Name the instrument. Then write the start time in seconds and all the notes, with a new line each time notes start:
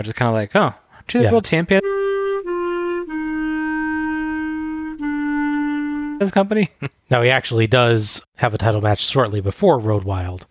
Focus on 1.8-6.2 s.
clarinet
1.80 G4
2.43 F4
3.05 D#4
4.98 D4